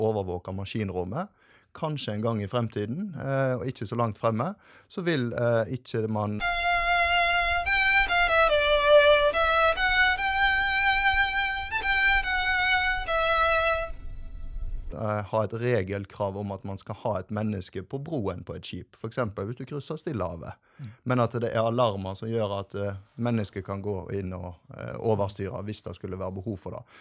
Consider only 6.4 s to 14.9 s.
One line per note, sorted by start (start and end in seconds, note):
6.40 7.65 F5
7.65 8.07 G5
8.08 8.28 F5
8.28 8.49 E5
8.49 9.32 D5
9.33 9.74 E5
9.76 10.17 F#5
10.17 11.71 G5
11.71 11.81 A5
11.82 12.23 G5
12.23 13.06 F#5
13.07 13.90 E5